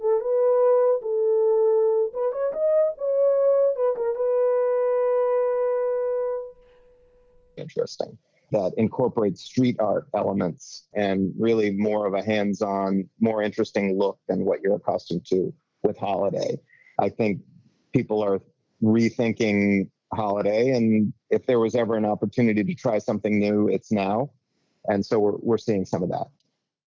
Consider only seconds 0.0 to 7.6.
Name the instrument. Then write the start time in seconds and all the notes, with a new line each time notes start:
horn
0.00 A4
0.20 B4
1.02 A4
2.13 B4
2.32 C#5
2.53 D#5
2.97 C#5
3.75 B4
3.96 A#4
4.15 B4